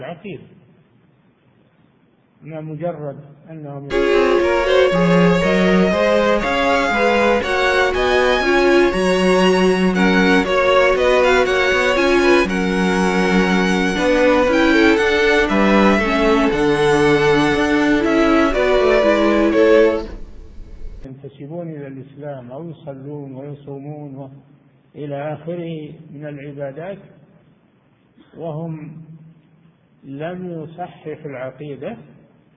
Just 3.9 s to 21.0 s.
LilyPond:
<<
  \new Staff \with { instrumentName = "violin" } { \time 4/4 \tempo 4 = 119 cis''2. dis''4~ | dis''4 f''2 fis''4 | gis''2 ais''2 | fis''4 cis''4 dis''8 f''8 fis''4 |
gis''4 fis''2.~ | fis''4 g''4 fis''4 e''4~ | e''4 fis''2. | e''4 d''2 cis''4 | }
  \new Staff \with { instrumentName = "violin" } { \time 4/4 gis'4 ais'8 c''8 cis''2 | c''4 cis''4 b'4 cis''4 | dis''4 cis''2. | ais'4 cis''4 b'4 cis''4~ |
cis''8 b'8 ais'2. | b'4. a'4. b'4 | a'1~ | a'4 b'2 a'4 | }
  \new Staff \with { instrumentName = "viola" } { \time 4/4 f'4. fis'8 gis'4 ais'4 | gis'2. fis'4~ | fis'4 f'4 fis'2 | cis'4 fis'2. |
f'4 cis'2. | d'4 e'4 d'2 | cis'4 d'2. | e'4 fis'4 e'2 | }
  \new Staff \with { instrumentName = "cello" } { \time 4/4 cis'8 c'8 ais4 f4 fis4 | gis4 cis'4 gis4 ais4 | b4 cis'4 fis2~ | fis4 ais4 b4 ais8 b8 |
cis'4 fis2. | b4 cis'4 d'4 g4 | a4 d2 d'4 | cis'4 b8 a8 gis4 a4 | }
>>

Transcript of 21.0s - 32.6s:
ينتسبون إلى الإسلام أو يصلون ويصومون. إلى آخره من العبادات وهم لم يصححوا العقيدة